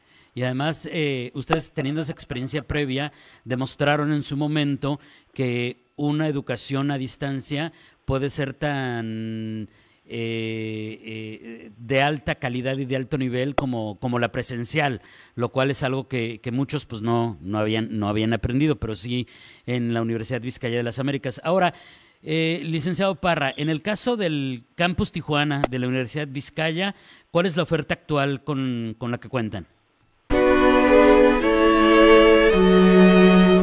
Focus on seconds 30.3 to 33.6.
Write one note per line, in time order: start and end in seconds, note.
30.30 31.41 B3
30.30 31.39 D4
30.30 30.86 F#4
30.30 31.41 B4
30.86 31.42 G#4
31.39 32.52 A3
31.39 32.50 E4
31.39 33.63 A4
31.39 32.49 C#5
32.49 33.63 F#3
32.49 33.63 F#4
32.49 33.61 D#5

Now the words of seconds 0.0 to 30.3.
Y además, eh, ustedes teniendo esa experiencia previa, demostraron en su momento que una educación a distancia puede ser tan eh, eh, de alta calidad y de alto nivel como, como la presencial, lo cual es algo que, que, muchos pues no, no, habían, no habían aprendido, pero sí en la Universidad Vizcaya de las Américas. Ahora, eh, licenciado Parra, en el caso del campus Tijuana de la Universidad Vizcaya, ¿cuál es la oferta actual con, con la que cuentan?